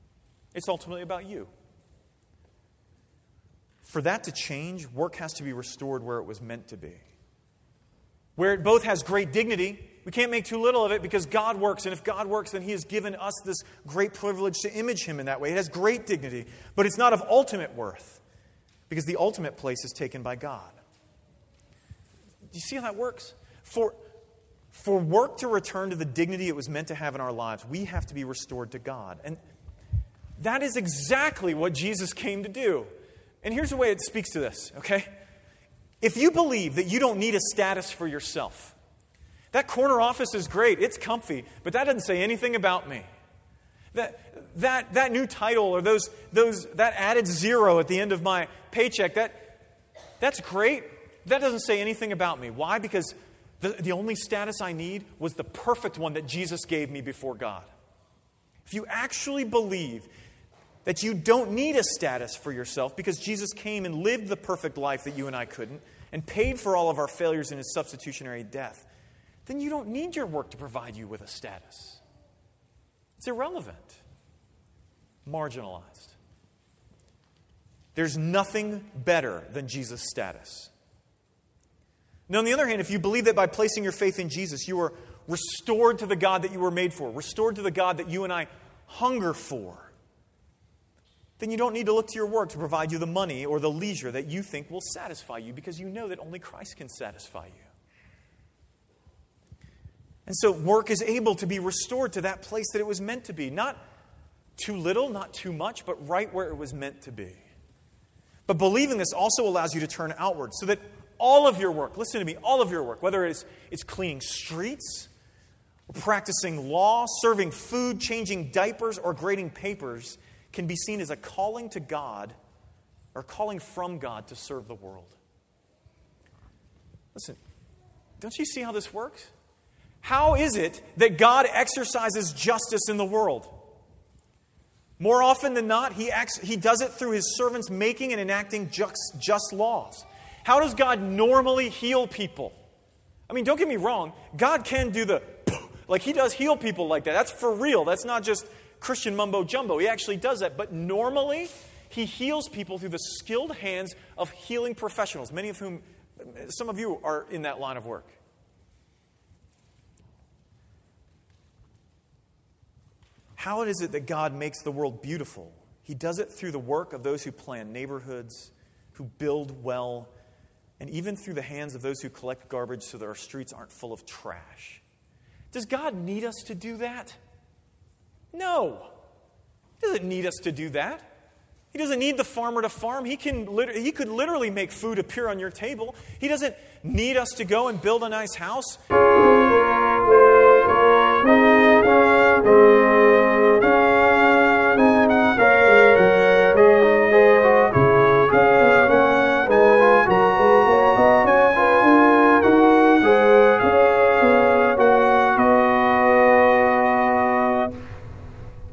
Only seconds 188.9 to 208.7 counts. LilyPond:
<<
  \new Staff \with { instrumentName = "trumpet" } { \time 4/4 \tempo 4 = 102 cis''2 c''4 cis''4 | dis''4 f''4 dis''2 | f''2 gis''8 fis''8 f''4 | fis''4 dis''2 cis''4 |
f''4 fis''4 gis''4 ais''4~ | ais''4 gis''2 fis''4~ | fis''4 f''2 fis''4 | dis''1 | }
  \new Staff \with { instrumentName = "horn" } { \time 4/4 gis'4 ais'4 c''4 ais'4 | gis'1~ | gis'2. cis''4~ | cis''2 c''4 gis'4 |
cis''2 b'4 ais'8 b'8 | cis''8 dis''8 cis''8 b'8 ais'2 | c''4 cis''2. | b'1 | }
  \new Staff \with { instrumentName = "trombone" } { \time 4/4 f'1 | dis'4 cis'4 c'2 | cis'2 dis'4 ais'4~ | ais'4 gis'8 dis'8 gis'8 fis'8 e'4 |
gis'4 cis'4 dis'8 f'8 fis'4~ | fis'4. f'4. fis'4 | gis'2. fis'4~ | fis'1 | }
  \new Staff \with { instrumentName = "tuba" } { \time 4/4 cis'8 c'8 ais4 a4 ais4 | c'4 cis'4 gis2 | cis'2 c'4 ais8 gis8 | fis4 gis2 cis4 |
cis'8 b8 ais4 gis4 fis8 gis8 | ais8 b8 cis'4 d'4 dis'4 | gis4 cis'4 b4 ais4 | b1 | }
>>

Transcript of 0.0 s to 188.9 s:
It's ultimately about you. For that to change, work has to be restored where it was meant to be. Where it both has great dignity we can't make too little of it because God works. And if God works, then He has given us this great privilege to image Him in that way. It has great dignity, but it's not of ultimate worth because the ultimate place is taken by God. Do you see how that works? For, for work to return to the dignity it was meant to have in our lives, we have to be restored to God. And that is exactly what Jesus came to do. And here's the way it speaks to this, okay? If you believe that you don't need a status for yourself, that corner office is great, it's comfy, but that doesn't say anything about me. That, that, that new title or those, those, that added zero at the end of my paycheck, that, that's great. That doesn't say anything about me. Why? Because the, the only status I need was the perfect one that Jesus gave me before God. If you actually believe that you don't need a status for yourself because Jesus came and lived the perfect life that you and I couldn't and paid for all of our failures in his substitutionary death, then you don't need your work to provide you with a status. It's irrelevant, marginalized. There's nothing better than Jesus' status. Now, on the other hand, if you believe that by placing your faith in Jesus, you are restored to the God that you were made for, restored to the God that you and I hunger for, then you don't need to look to your work to provide you the money or the leisure that you think will satisfy you because you know that only Christ can satisfy you. And so work is able to be restored to that place that it was meant to be. Not too little, not too much, but right where it was meant to be. But believing this also allows you to turn outward so that all of your work, listen to me, all of your work, whether it's, it's cleaning streets, practicing law, serving food, changing diapers, or grading papers, can be seen as a calling to God or calling from God to serve the world. Listen, don't you see how this works? How is it that God exercises justice in the world? More often than not, he, acts, he does it through his servants making and enacting just, just laws. How does God normally heal people? I mean, don't get me wrong, God can do the, like, he does heal people like that. That's for real. That's not just Christian mumbo jumbo. He actually does that. But normally, he heals people through the skilled hands of healing professionals, many of whom, some of you are in that line of work. How is it that God makes the world beautiful? He does it through the work of those who plan neighborhoods, who build well, and even through the hands of those who collect garbage so that our streets aren't full of trash. Does God need us to do that? No. He doesn't need us to do that. He doesn't need the farmer to farm. He, can, he could literally make food appear on your table. He doesn't need us to go and build a nice house.